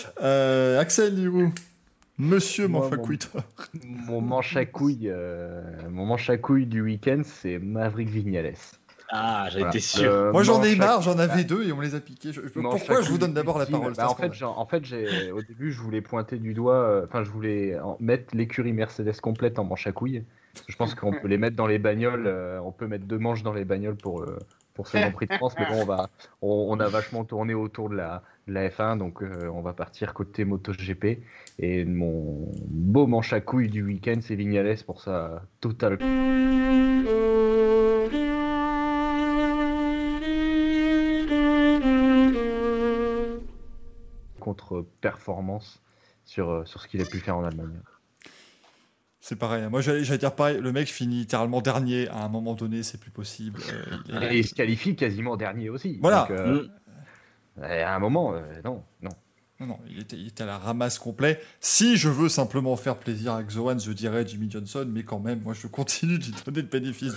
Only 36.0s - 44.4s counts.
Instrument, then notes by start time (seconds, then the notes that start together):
viola
36.00 C4
37.05 A3
38.11 D4
40.21 D#4
41.28 D4
41.81 C4
42.33 A#3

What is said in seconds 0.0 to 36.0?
Euh, Axel, du coup Monsieur manche à couilles. Mon manche à couilles, euh, mon manche à couilles du week-end, c'est Maverick Vignales. Ah, j'ai été sûr. Moi, j'en ai marre, j'en avais deux et on les a piqués. pourquoi je vous donne d'abord la parole bah, En fait, en fait au début, je voulais pointer du doigt, euh, enfin, je voulais mettre l'écurie Mercedes complète en manche à couilles. Je pense qu'on peut les mettre dans les bagnoles, on peut mettre deux manches dans les bagnoles pour, pour ce Grand Prix de France. mais bon, on, va, on, a vachement tourné autour de la, la F1, donc euh, on va partir côté MotoGP. Et mon beau manche à couilles du week-end, c'est Vignales pour sa totale